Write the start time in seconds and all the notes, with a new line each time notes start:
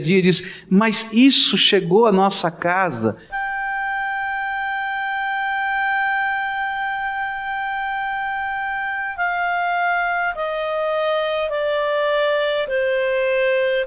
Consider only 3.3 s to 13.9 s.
3.30 G5
9.17 F5
10.34 D#5
11.49 D5
12.67 C5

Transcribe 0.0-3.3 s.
dia e diz: Mas isso chegou à nossa casa